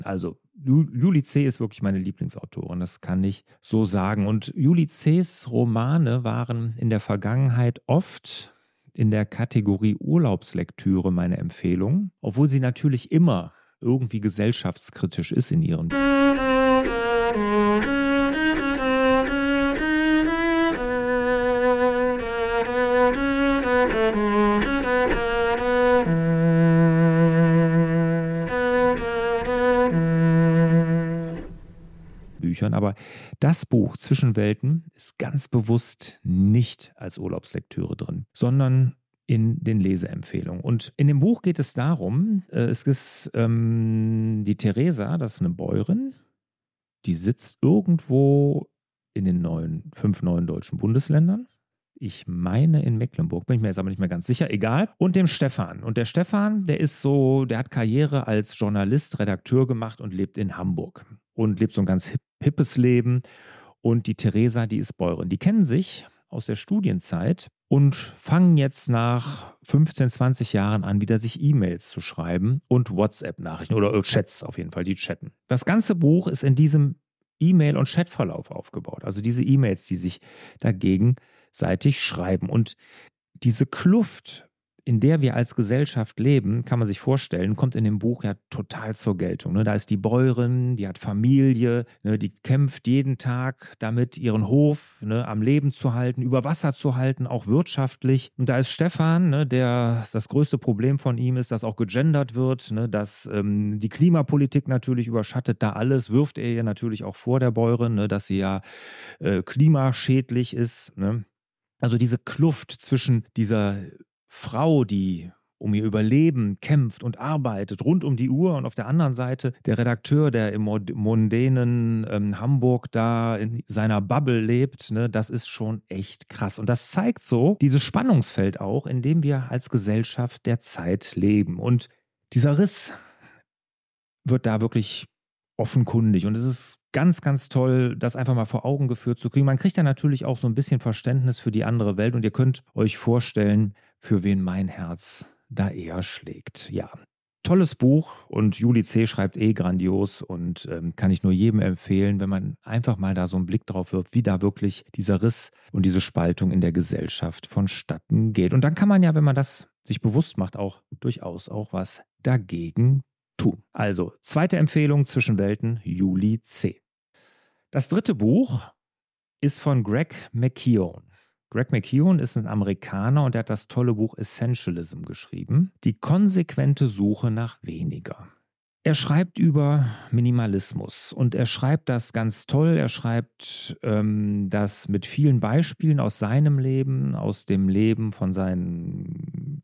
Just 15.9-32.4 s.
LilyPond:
\new Staff \with { instrumentName = "cello" } { \time 4/4 \tempo 4 = 124 cis'4 c'4 ais4 gis4 | cis'4 dis'8 cis'8 c'4 cis'4 | dis'4 e'4 b2~ | b4 ais4 b4 cis'4 |
b8 a8 gis4 cis'8 b8 ais4 | b4 e2.~ | e2 b4 ais4 | b4 e2. | }